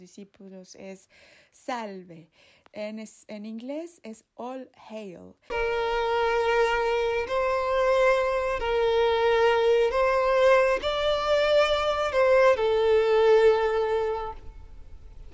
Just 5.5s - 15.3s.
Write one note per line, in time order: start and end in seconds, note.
5.50 7.26 A#4
7.27 8.59 C5
8.59 9.91 A#4
9.91 10.79 C5
10.82 12.12 D5
12.12 12.56 C5
12.56 14.33 A4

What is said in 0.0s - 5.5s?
discípulos es salve. En, en inglés es all hail,